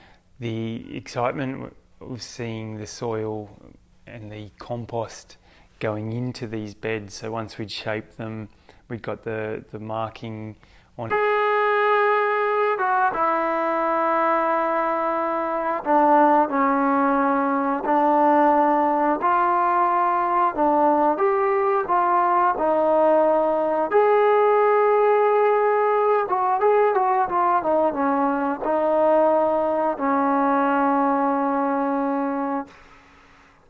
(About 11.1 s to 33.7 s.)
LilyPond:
\new Staff \with { instrumentName = "trombone" } { \time 4/4 \tempo 4 = 89 gis'2~ gis'8 fis'8 e'4~ | e'2. d'4 | cis'2 d'2 | f'2 d'4 g'4 |
f'4 dis'2 gis'4~ | gis'2~ gis'8 fis'8 gis'8 fis'8 | f'8 dis'8 cis'4 dis'2 | cis'1 | }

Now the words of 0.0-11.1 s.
the excitement of seeing the soil and the compost going into these beds. So once we'd shaped them, we'd got the, the marking on